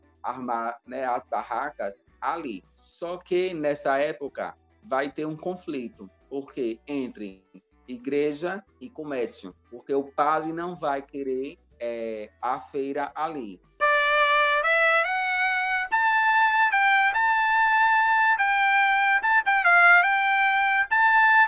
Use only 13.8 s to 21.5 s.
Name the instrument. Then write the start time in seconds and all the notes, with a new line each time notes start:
trumpet
13.80 D5
14.63 E5
15.04 F#5
15.91 A5
16.71 G5
17.14 A5
18.38 G5
19.22 A5
19.45 G5
19.64 F5
20.03 G5
20.90 A5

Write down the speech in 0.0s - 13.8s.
armar né, as barracas ali. Só que nessa época vai ter um conflito, porque entre igreja e comércio, porque o padre não vai querer é, a feira ali.